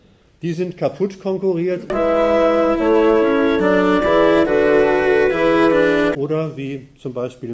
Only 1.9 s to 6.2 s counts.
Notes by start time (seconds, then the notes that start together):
1.90 G#3 E4 B4 E5
2.78 A3 A4 C#5
3.20 C#4
3.59 F#3 D4 D5
4.02 E3 E4 G#4
4.43 D3 F#4 A4 B4
5.30 E3 E4 G#4
5.70 D4